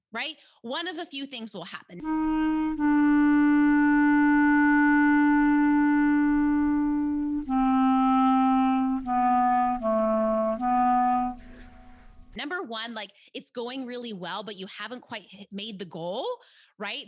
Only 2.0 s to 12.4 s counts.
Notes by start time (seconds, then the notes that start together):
2.00 D#4
2.75 D4
7.45 C4
9.02 B3
9.79 A3
10.57 B3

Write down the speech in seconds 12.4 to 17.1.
Number one, like it's going really well, but you haven't quite made the goal, right?